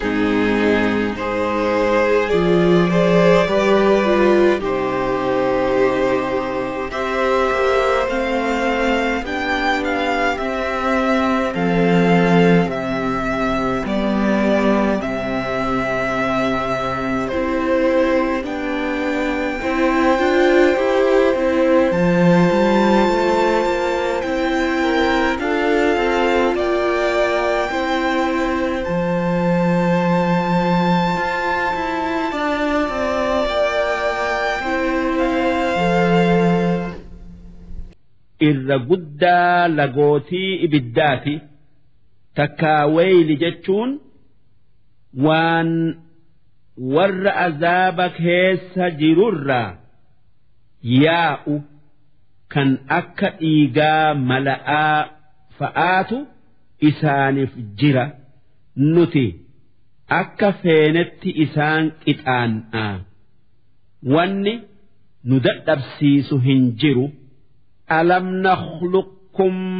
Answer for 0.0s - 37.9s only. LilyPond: <<
  \new Staff \with { instrumentName = "violin" } { \time 4/4 \tempo 4 = 52 gis'4 c''4 d''2 | c''2 e''4 f''4 | g''8 f''8 e''4 f''4 e''4 | d''4 e''2 c''4 |
g''2. a''4~ | a''4 g''4 f''4 g''4~ | g''4 a''2.~ | a''4 g''4. f''4. | }
  \new Staff \with { instrumentName = "violin" } { \time 4/4 dis'4 gis'4. c''8 b'4 | g'2 c''2 | g'2 a'4 g'4~ | g'1~ |
g'4 c''2.~ | c''4. ais'8 a'4 d''4 | c''1 | d''2 c''2 | }
  \new Staff \with { instrumentName = "viola" } { \time 4/4 c'4 dis'4 f'8 gis'8 g'8 f'8 | dis'2 g'4 c'4 | d'4 c'2. | b4 c'2 e'4 |
d'4 e'8 f'8 g'8 e'8 f'4~ | f'4 e'4 f'2 | e'4 f'2.~ | f'2 e'4 a'4 | }
  \new Staff \with { instrumentName = "cello" } { \time 4/4 gis,4 gis4 f4 g4 | c2 c'8 ais8 a4 | b4 c'4 f4 c4 | g4 c2 c'4 |
b4 c'8 d'8 e'8 c'8 f8 g8 | a8 ais8 c'4 d'8 c'8 ais4 | c'4 f2 f'8 e'8 | d'8 c'8 ais4 c'4 f4 | }
>>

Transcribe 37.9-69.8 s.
irra guddaa lagootii ibiddaati. takkaa wayli jechuun waan warra azaaba keessa jirurraa yaa'u kan akka dhiigaa mala'aa fa'aatu isaaniif jira nuti akka feenetti isaan qixaan'aa wanni nu dadhabsiisu hin jiru alam nakhluqkum